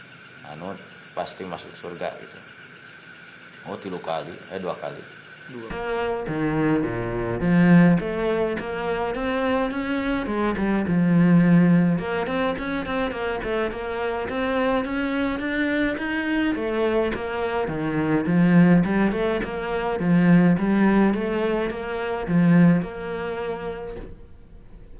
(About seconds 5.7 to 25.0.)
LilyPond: \new Staff \with { instrumentName = "cello" } { \time 4/4 \tempo 4 = 105 ais4 dis4 ais,4 f4 | a4 ais4 c'4 cis'4 | gis8 g8 f2 ais8 c'8 | cis'8 c'8 ais8 a8 ais4 c'4 |
cis'4 d'4 dis'4 a4 | ais4 dis4 f4 g8 a8 | ais4 f4 g4 a4 | ais4 f4 ais2 | }